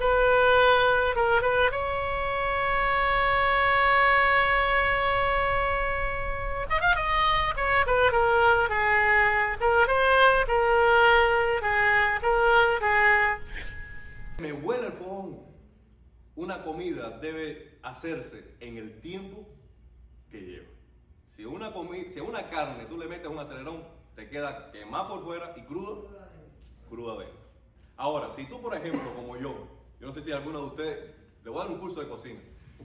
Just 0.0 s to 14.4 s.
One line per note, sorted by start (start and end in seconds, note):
0.00 1.15 B4
1.15 1.41 A#4
1.41 1.71 B4
1.71 6.66 C#5
6.69 6.80 D#5
6.80 6.95 F5
6.95 7.54 D#5
7.56 7.85 C#5
7.86 8.11 B4
8.11 8.69 A#4
8.69 9.56 G#4
9.60 9.87 A#4
9.87 10.45 C5
10.47 11.61 A#4
11.61 12.19 G#4
12.22 12.80 A#4
12.80 13.39 G#4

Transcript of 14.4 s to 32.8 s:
me huele el fogón una comida debe hacerse en el tiempo que lleva. Si una, si una carne tú le metes un acelerón, te queda quemada por fuera y crudo, cruda adentro. Ahora, si tú, por ejemplo, como yo, yo no sé si alguno de ustedes, le voy a dar un curso de cocina.